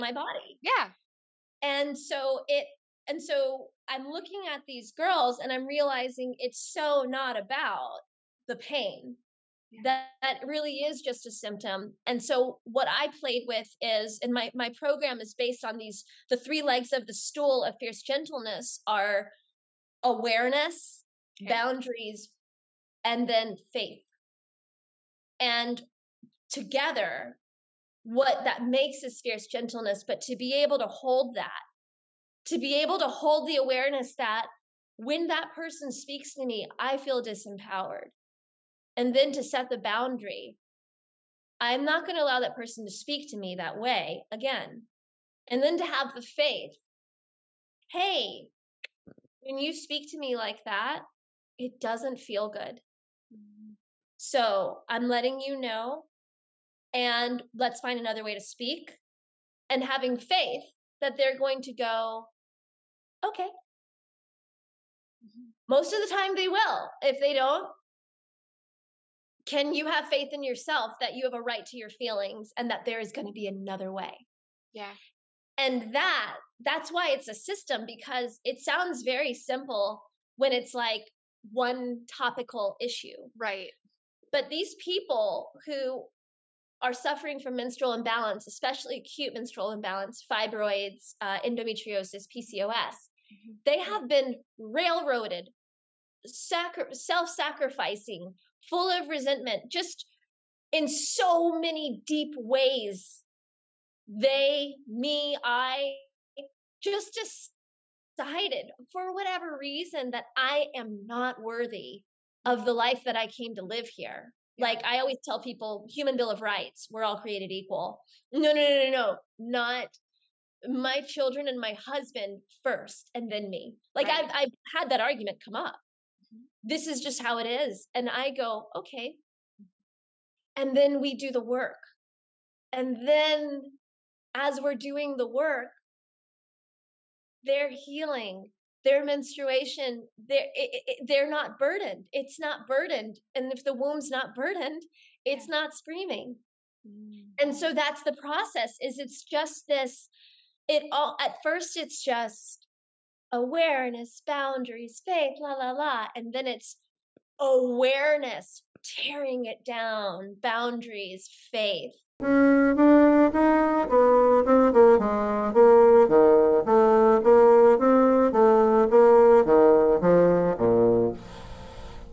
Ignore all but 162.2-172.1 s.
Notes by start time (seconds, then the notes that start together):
162.20 C#4
162.76 D4
163.32 D#4
163.89 B3
164.44 C4
164.73 A#3
164.98 G#3
165.53 A#3
166.08 D#3
166.65 A3
167.23 A#3
167.78 C4
168.32 A3
168.90 A#3
169.44 D#3
170.01 F3
170.57 A#2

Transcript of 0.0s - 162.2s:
my body. Yeah. And so it and so I'm looking at these girls and I'm realizing it's so not about the pain. Yeah. That that really is just a symptom. And so what I played with is and my my program is based on these the three legs of the stool of fierce gentleness are awareness, Okay. boundaries, and then faith. And together, what that makes is fierce gentleness, but to be able to hold that, to be able to hold the awareness that when that person speaks to me, I feel disempowered. And then to set the boundary, I'm not going to allow that person to speak to me that way again. And then to have the faith hey, when you speak to me like that, it doesn't feel good. Mm-hmm. So I'm letting you know, and let's find another way to speak. And having faith that they're going to go, okay. Mm-hmm. Most of the time they will. If they don't, can you have faith in yourself that you have a right to your feelings and that there is going to be another way? Yeah. And that that's why it's a system because it sounds very simple when it's like one topical issue. Right. But these people who are suffering from menstrual imbalance, especially acute menstrual imbalance, fibroids, uh, endometriosis, PCOS, mm-hmm. they have been railroaded, sacri- self sacrificing, full of resentment, just in so many deep ways. They, me, I just decided for whatever reason that I am not worthy of the life that I came to live here. Like I always tell people, human bill of rights, we're all created equal. No, no, no, no, no, not my children and my husband first and then me. Like right. I've, I've had that argument come up. Mm-hmm. This is just how it is. And I go, okay. And then we do the work. And then as we're doing the work, they're healing their menstruation they're it, it, they're not burdened it's not burdened and if the womb's not burdened it's not screaming mm. and so that's the process is it's just this it all at first it's just awareness boundaries faith la la la and then it's awareness tearing it down boundaries faith